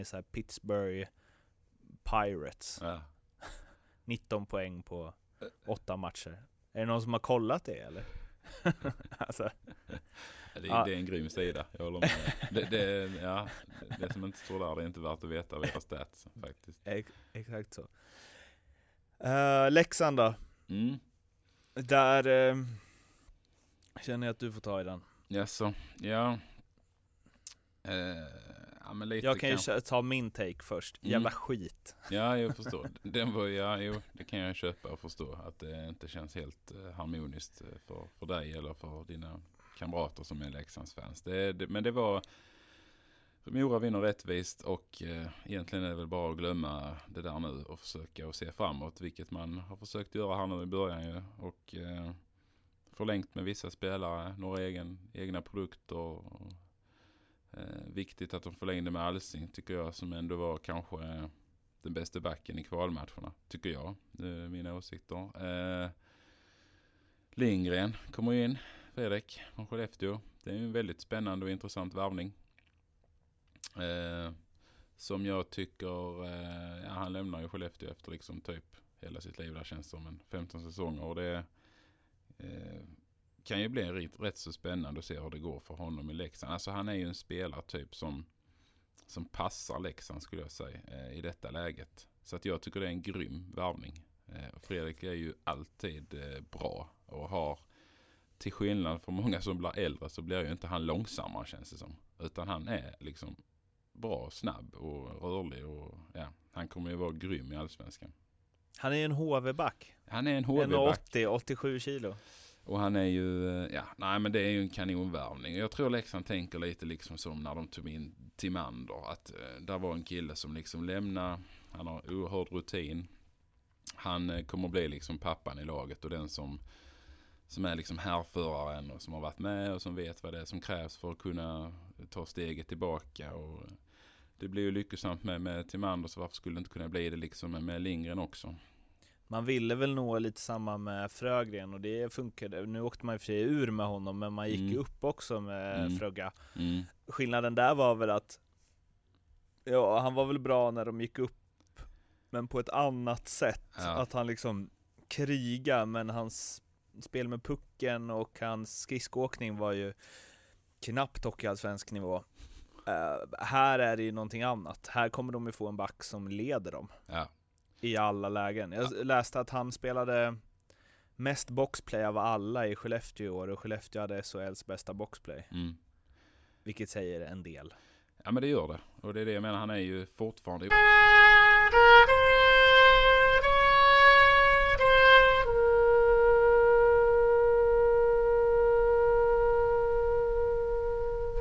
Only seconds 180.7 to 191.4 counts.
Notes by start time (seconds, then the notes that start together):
180.70 G#4
181.72 A#4
182.07 C5
183.41 C#5
184.78 C5
185.45 A#4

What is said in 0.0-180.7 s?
i så Pittsburgh Pirates. Ja. 19 poäng på åtta matcher. Är det någon som har kollat det eller? alltså, Det, det är en grym sida, jag håller med. Det, det, ja, det som inte står där, det är inte värt att veta via stats faktiskt. ex exakt så. Uh, Leksand då? Mm. Där eh, känner jag att du får ta i den. Jaså, ja. Eh, ja men lite Jag kan ju kanske. kö- ta min take först. Mm. Jävla skit. Ja, jag förstår. Den var, ja, jo, det kan jag köpa och förstå. Att det inte känns helt eh, harmoniskt eh, för, för dig eller för dina kamrater som är Leksandsfans. Det, det, men det var... Mora vinner rättvist och eh, egentligen är det väl bara att glömma det där nu och försöka att se framåt. Vilket man har försökt göra här nu i början ju. Och eh, förlängt med vissa spelare, några egen, egna produkter. Och, eh, viktigt att de förlängde med Alsing tycker jag som ändå var kanske eh, den bästa backen i kvalmatcherna. Tycker jag. Det är mina åsikter. Eh, Lindgren kommer in. Fredrik från Skellefteå. Det är en väldigt spännande och intressant värvning. Eh, som jag tycker, eh, ja, han lämnar ju Skellefteå efter liksom typ hela sitt liv där känns som en 15 säsonger. Och det eh, kan ju bli rätt, rätt så spännande att se hur det går för honom i Leksand. Alltså han är ju en spelartyp som, som passar Leksand skulle jag säga eh, i detta läget. Så att jag tycker det är en grym värvning. Eh, och Fredrik är ju alltid eh, bra och har till skillnad från många som blir äldre så blir ju inte han långsammare känns det som. Utan han är liksom bra, snabb och rörlig och ja, han kommer ju vara grym i allsvenskan. Han är en HV-back. Han är en HV-back 1,80, 87 kilo och han är ju, eh, ja, nej men det är ju en kanonvärvning. Jag tror Leksand tänker lite liksom som när de tog in Timander. Att eh, där var en kille som liksom lämnar, han har oerhörd rutin. Han eh, kommer bli liksom pappan i laget och den som, som är liksom härföraren och som har varit med och som vet vad det är som krävs för att kunna ta steget tillbaka. Och det blir ju lyckosamt med, med Timander så varför skulle det inte kunna bli det liksom med, med Lindgren också. Man ville väl nå lite samma med Frögren och det funkade. Nu åkte man i och för sig ur med honom men man gick Mm. upp också med Mm. Frögga. Mm. Skillnaden där var väl att Ja, han var väl bra när de gick upp Men på ett annat sätt. Ja. Att han liksom kriga men hans spel med pucken och hans skridskoåkning var ju knappt hockeyallsvensk nivå. Eh, här är det ju någonting annat. Här kommer de ju få en back som leder dem Ja, i alla lägen. Jag läste att han spelade mest boxplay av alla i Skellefteå i år och Skellefteå hade SHLs bästa boxplay, mm. vilket säger en del. Ja men det gör det. Och det är det jag menar. Han är ju fortfarande